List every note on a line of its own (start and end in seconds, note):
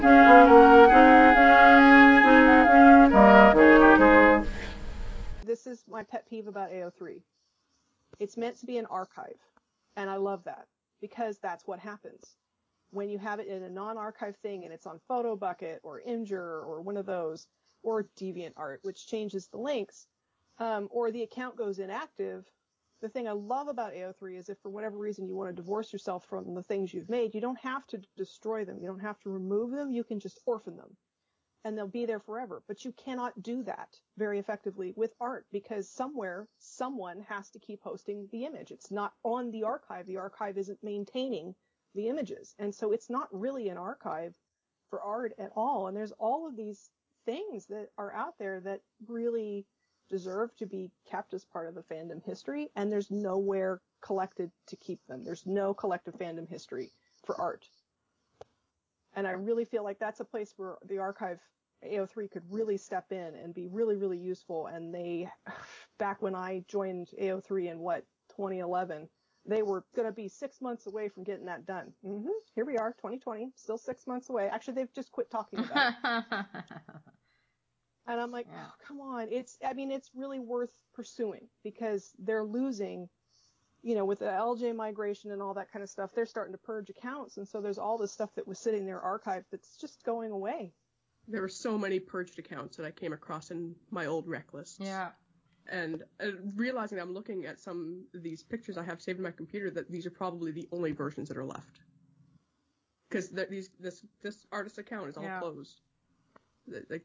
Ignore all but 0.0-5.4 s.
0.00 0.88 C#4
0.00 0.24 C#4
0.00 0.44 G#4
0.00 0.46 F5
0.26 0.48 B3
0.45 0.91 A#3
0.45 0.88 A#4
0.45 1.34 F#5
0.88 1.34 C4
0.88 1.34 D#4
0.88 3.08 G#4
1.34 2.22 C#4
1.34 1.78 F5
1.78 2.44 G#5
2.22 2.66 C4
2.22 2.66 D#4
2.45 2.63 F#5
2.63 3.10 C#4
2.63 3.11 C#4
2.63 3.07 F5
3.10 3.52 G3
3.10 3.54 A#3
3.10 3.54 A#4
3.10 3.56 D#5
3.52 3.96 D#3
3.52 4.43 D#4
3.52 3.79 G#4
3.52 3.97 C#5
3.80 3.98 G4
3.97 4.42 G#3
3.97 4.43 G#4
3.97 4.41 C5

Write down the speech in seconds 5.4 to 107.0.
this is my pet peeve about ao3 it's meant to be an archive and i love that because that's what happens when you have it in a non-archive thing and it's on PhotoBucket or Imgur or one of those, or DeviantArt, which changes the links, um, or the account goes inactive, the thing I love about AO3 is if for whatever reason you want to divorce yourself from the things you've made, you don't have to destroy them. You don't have to remove them. You can just orphan them and they'll be there forever. But you cannot do that very effectively with art because somewhere someone has to keep hosting the image. It's not on the archive. The archive isn't maintaining the images. And so it's not really an archive for art at all. And there's all of these things that are out there that really deserve to be kept as part of the fandom history, and there's nowhere collected to keep them. There's no collective fandom history for art. And I really feel like that's a place where the archive AO3 could really step in and be really, really useful. And they, back when I joined AO3 in what, 2011, they were going to be six months away from getting that done. hmm Here we are, 2020, still six months away. Actually, they've just quit talking about it. And I'm like, Yeah. oh, come on. It's, I mean, it's really worth pursuing because they're losing, you know, with the LJ migration and all that kind of stuff, they're starting to purge accounts. And so there's all this stuff that was sitting there archived that's just going away. There were so many purged accounts that I came across in my old rec lists. yeah. And uh, realizing I'm looking at some of these pictures I have saved in my computer that these are probably the only versions that are left. Because these this this artist account is all Yeah. closed. Like